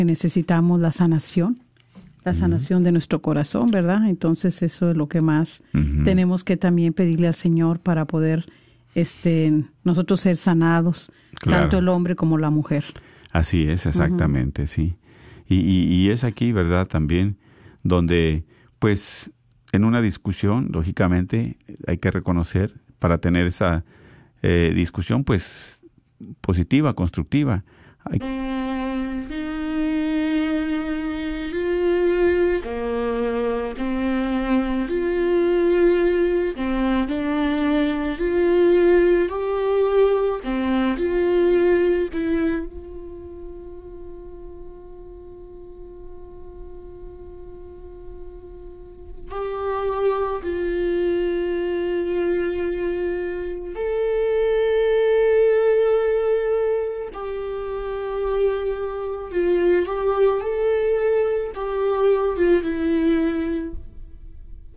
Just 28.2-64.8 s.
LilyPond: \new Staff \with { instrumentName = "viola" } { \time 4/4 \tempo 4 = 54 c'4 dis'2 f'4 | ais4 c'4 f'4. c'8 | d'4 f'4 g'4 c'8 f'8~ | f'8 e'8 f'2.~ |
f'2. g'4 | f'2. a'4~ | a'2 g'2 | f'8 g'8 a'4 g'8. f'16 e'4 | }